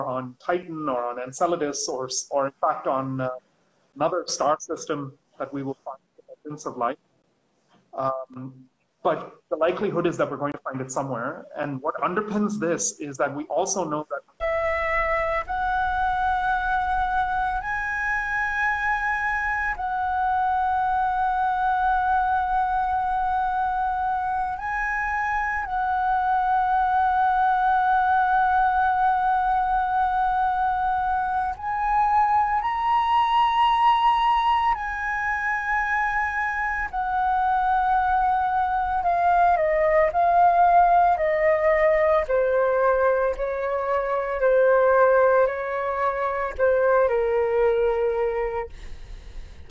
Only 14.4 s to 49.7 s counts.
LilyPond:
\new Staff \with { instrumentName = "flute" } { \time 4/4 \tempo 4 = 56 e''4 fis''2 gis''4~ | gis''4 fis''2.~ | fis''4. gis''4 fis''4.~ | fis''1 |
gis''4 ais''2 gis''4~ | gis''4 fis''2 f''8 dis''8 | f''4 dis''4 c''4 cis''4 | c''4 cis''4 c''8 ais'4. | }